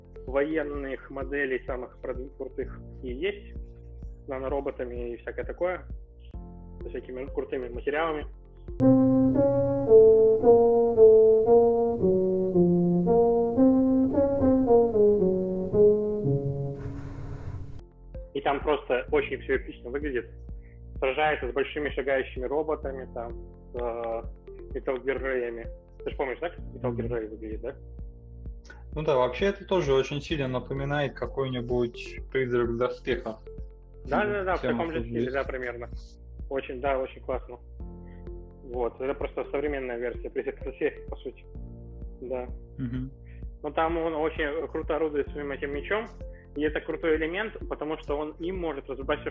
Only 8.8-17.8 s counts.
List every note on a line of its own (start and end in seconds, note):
8.80 9.33 C4
9.34 9.87 C#4
9.87 10.40 A3
10.42 10.96 A#3
10.96 11.46 A3
11.46 11.99 A#3
12.01 12.53 F#3
12.53 13.06 F3
13.06 13.56 A#3
13.56 14.09 C4
14.13 14.40 C#4
14.40 14.66 C4
14.66 14.92 A#3
14.92 15.19 G#3
15.19 15.72 F#3
15.72 16.24 G#3
16.24 16.77 C#3